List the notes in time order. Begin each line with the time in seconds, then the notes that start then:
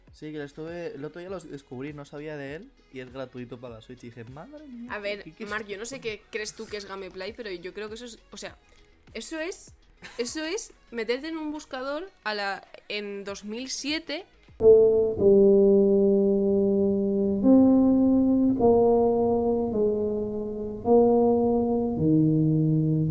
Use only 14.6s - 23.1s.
14.60 A3
15.19 G3
17.42 C4
18.59 A#3
19.71 G#3
20.84 A#3
21.97 D#3